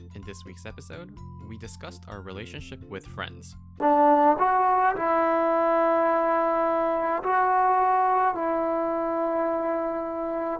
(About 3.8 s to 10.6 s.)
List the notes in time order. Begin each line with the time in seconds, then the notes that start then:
3.80 D4
4.39 F#4
4.96 E4
7.23 F#4
8.34 E4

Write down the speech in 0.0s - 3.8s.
In this week's episode, we discussed our relationship with friends.